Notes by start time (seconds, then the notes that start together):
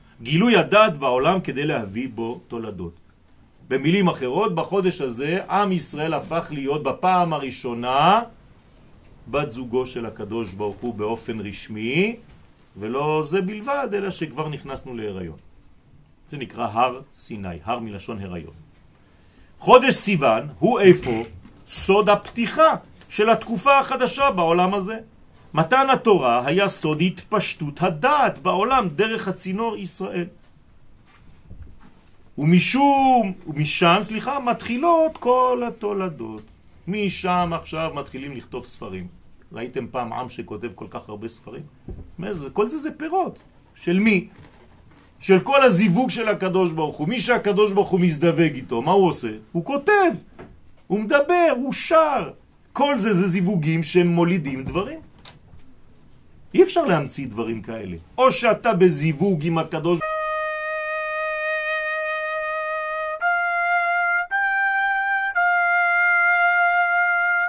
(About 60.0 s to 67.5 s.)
60.00 D#5
63.20 F5
64.30 G5
65.34 F5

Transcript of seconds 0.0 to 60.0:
גילוי הדעת בעולם כדי להביא בו תולדות. במילים אחרות, בחודש הזה עם ישראל הפך להיות בפעם הראשונה בת זוגו של הקדוש ברוך הוא באופן רשמי, ולא זה בלבד, אלא שכבר נכנסנו להיריון. זה נקרא הר סיני, הר מלשון הריון. חודש סיוון הוא איפה? סוד הפתיחה של התקופה החדשה בעולם הזה. מתן התורה היה סוד התפשטות הדעת בעולם דרך הצינור ישראל. ומשום, ומשם, סליחה, מתחילות כל התולדות. משם עכשיו מתחילים לכתוב ספרים. ראיתם פעם עם שכותב כל כך הרבה ספרים? כל זה זה פירות. של מי? של כל הזיווג של הקדוש ברוך הוא. מי שהקדוש ברוך הוא מזדווג איתו, מה הוא עושה? הוא כותב, הוא מדבר, הוא שר. כל זה זה זיווגים שמולידים דברים. אי אפשר להמציא דברים כאלה. או שאתה בזיווג עם הקדוש